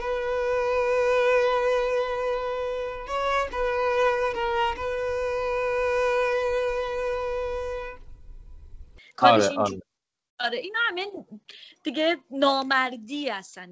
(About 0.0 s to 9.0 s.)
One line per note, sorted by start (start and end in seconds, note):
0.00 3.07 B4
3.07 3.48 C#5
3.52 4.34 B4
4.34 4.75 A#4
4.76 7.97 B4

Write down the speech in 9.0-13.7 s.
کارش آره, آره. آره اینا همه دیگه نامردی هستن.